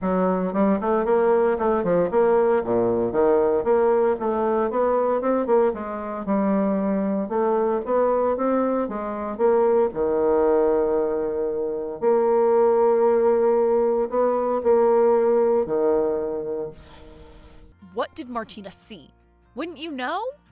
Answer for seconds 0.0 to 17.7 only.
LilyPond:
\new Staff \with { instrumentName = "bassoon" } { \time 4/4 \tempo 4 = 115 fis4 g8 a8 ais4 a8 f8 | ais4 ais,4 dis4 ais4 | a4 b4 c'8 ais8 gis4 | g2 a4 b4 |
c'4 gis4 ais4 dis4~ | dis2. ais4~ | ais2. b4 | ais2 dis2 | }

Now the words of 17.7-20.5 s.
What did Martina see? Wouldn't you know?